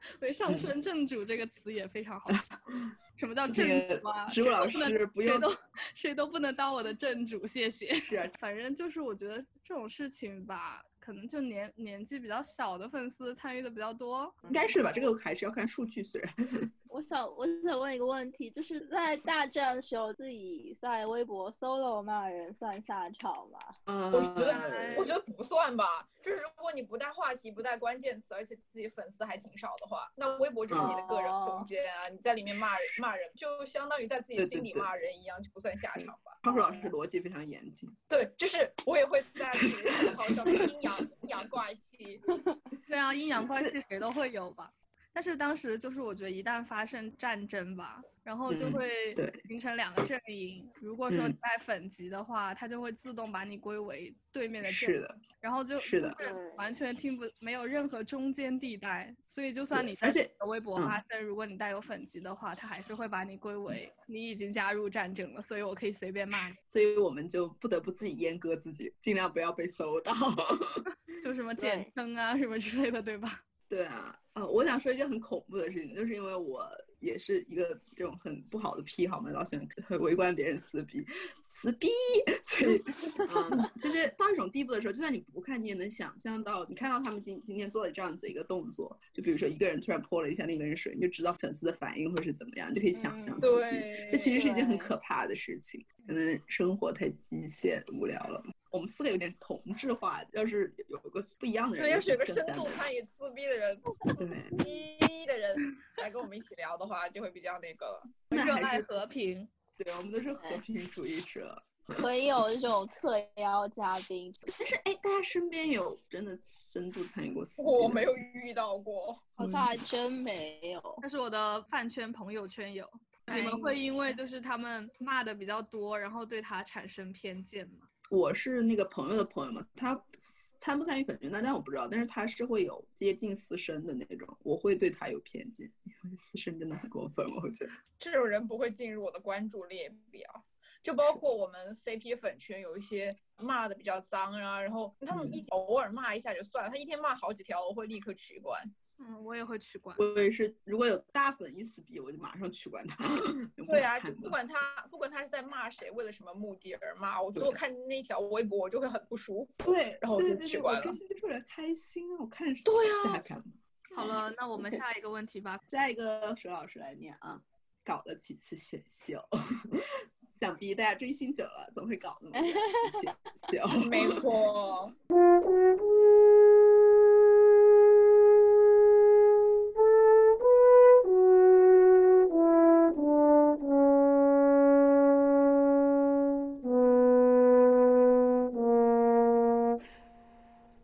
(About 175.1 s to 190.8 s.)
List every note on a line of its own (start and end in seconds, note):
175.10 175.42 F4
175.45 175.77 F#4
175.78 179.75 G#4
179.75 180.39 A4
180.40 181.04 B4
181.04 182.29 F#4
182.29 182.93 E4
182.96 183.60 D4
183.60 186.63 C#4
186.63 188.52 B3
188.52 189.80 A#3